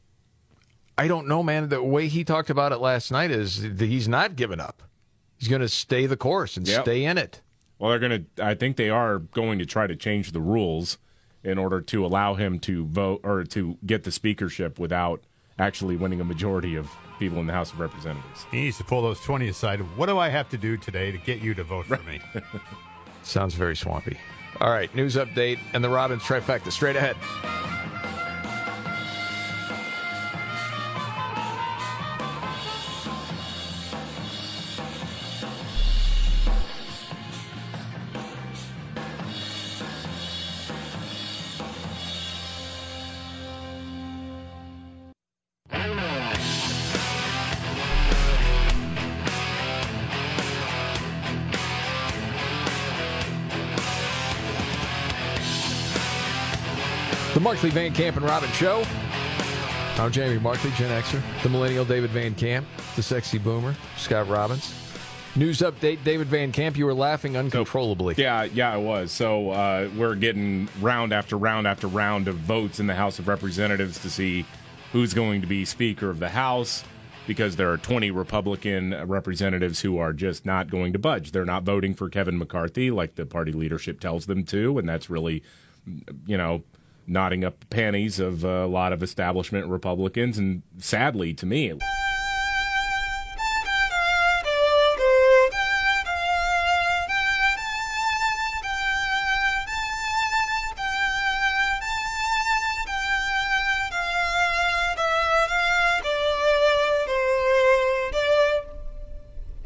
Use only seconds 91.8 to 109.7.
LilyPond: \new Staff \with { instrumentName = "violin" } { \time 4/4 \tempo 4 = 114 g''2. a''8 g''8 | f''4 d''4 c''4 g''4 | f''2 g''4 a''4~ | a''4 g''2 a''4~ |
a''4 g''2 a''4~ | a''4 g''2 f''4~ | f''4 e''4 f''4 d''4~ | d''4 c''2 d''4 | }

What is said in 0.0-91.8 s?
I don't know, man. The way he talked about it last night is that he's not giving up. He's going to stay the course and Yep. stay in it. Well, they're going to. I think they are going to try to change the rules in order to allow him to vote or to get the speakership without actually winning a majority of people in the House of Representatives. He needs to pull those 20 aside. What do I have to do today to get you to vote for me? Sounds very swampy. All right, news update and the Robbins trifecta straight ahead. Markley Van Camp and Robin Show. I'm Jamie Markley, Gen Xer. The Millennial David Van Camp. The Sexy Boomer, Scott Robbins. News update David Van Camp, you were laughing uncontrollably. Yeah, yeah, I was. So uh, we're getting round after round after round of votes in the House of Representatives to see who's going to be Speaker of the House because there are 20 Republican representatives who are just not going to budge. They're not voting for Kevin McCarthy like the party leadership tells them to, and that's really, you know, knotting up the panties of a lot of establishment Republicans, and sadly, to me at